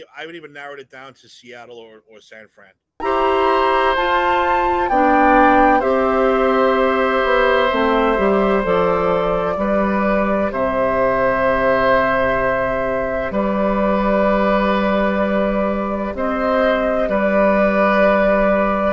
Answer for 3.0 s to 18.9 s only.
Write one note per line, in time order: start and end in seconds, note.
3.00 3.95 E4
3.00 3.96 G4
3.00 4.89 C5
3.00 3.94 A#5
3.95 4.91 F4
3.95 4.89 F4
3.95 4.89 A5
4.89 5.82 B3
4.89 5.81 D4
4.89 5.79 D5
4.89 5.80 G5
5.79 7.23 C4
5.79 7.68 G4
5.79 9.54 C5
5.79 8.62 E5
7.23 7.70 B3
7.70 8.18 A3
7.70 8.16 C4
8.16 8.65 G3
8.16 8.63 G4
8.63 9.57 F3
8.63 9.56 A4
8.63 10.52 D5
9.56 10.50 G3
9.56 18.92 G4
9.56 10.51 B4
10.51 13.30 C3
10.51 13.32 C5
10.51 13.33 E5
13.30 16.12 G3
13.30 16.13 B4
13.30 16.15 D5
16.14 17.08 C4
16.14 17.09 C5
16.14 17.09 D#5
17.08 18.92 G3
17.08 18.92 B4
17.08 18.92 D5